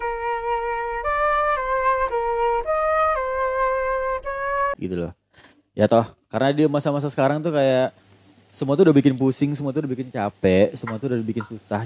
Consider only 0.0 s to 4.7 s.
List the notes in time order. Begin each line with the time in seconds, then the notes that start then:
0.00 A#4
1.03 D5
1.56 C5
2.10 A#4
2.65 D#5
3.15 C5
4.24 C#5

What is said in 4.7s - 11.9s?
gitu loh. Ya toh, karena dia masa-masa sekarang tuh kayak semua tuh udah bikin pusing, semua tuh udah bikin capek, semua tuh udah bikin susah.